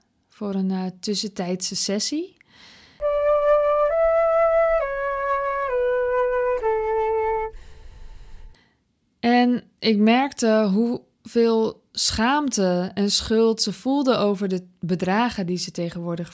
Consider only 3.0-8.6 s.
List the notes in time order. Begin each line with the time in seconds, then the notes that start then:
3.00 D5
3.89 E5
4.80 C#5
5.69 B4
6.61 A4